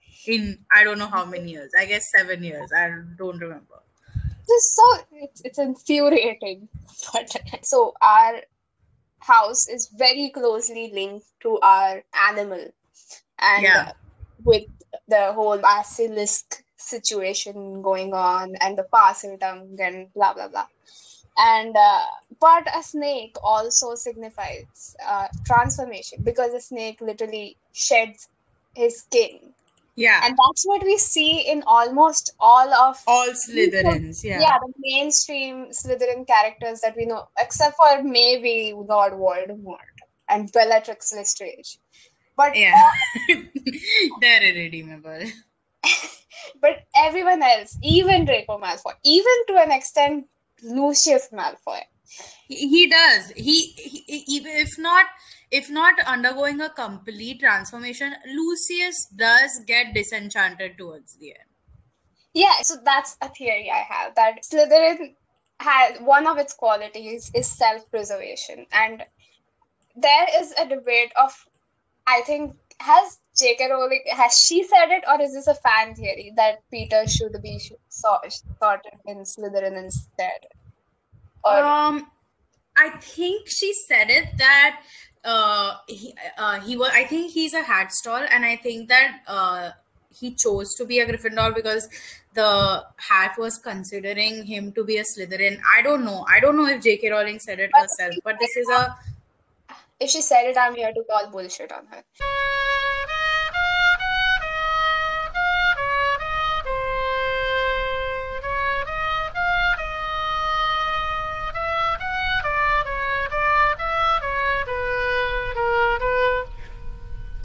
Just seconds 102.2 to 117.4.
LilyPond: \new Staff \with { instrumentName = "oboe" } { \time 4/4 \tempo 4 = 135 cis''2 dis''4 f''4 | fis''4 dis''2 f''4 | cis''4 dis''4 c''2~ | c''2 cis''4 dis''4 |
f''4 dis''2.~ | dis''4 e''4 fis''4 d''4 | cis''4 d''4 e''4 cis''4 | b'2 ais'4 b'4 | }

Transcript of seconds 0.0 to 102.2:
in I don't know how many years. I guess seven years. I don't remember. Just so it's, it's infuriating. But so our house is very closely linked to our animal, and Yeah. with the whole basilisk situation going on and the Parseltongue and blah blah blah. And uh, but a snake also signifies uh, transformation because a snake literally sheds his skin Yeah. and that's what we see in almost all of All Slytherins. Yeah. yeah, the mainstream Slytherin characters that we know, except for maybe Lord Voldemort and Bellatrix Lestrange. But Yeah. They're irredeemable. but everyone else, even Draco Malfoy, even to an extent Lucius Malfoy, He, he does. He, he even if not if not undergoing a complete transformation, Lucius does get disenchanted towards the end. yeah. So that's a theory I have that Slytherin has one of its qualities is self-preservation, and there is a debate of, I think, has J.K. Rowling has she said it or is this a fan theory that Peter should be sorted in Slytherin instead? Or Um, I think she said it that uh he uh, he was. I think he's a hat stall, and I think that uh he chose to be a Gryffindor because the hat was considering him to be a Slytherin. I don't know. I don't know if J.K. Rowling said it herself, but this is a if she said it, I'm here to call bullshit on her.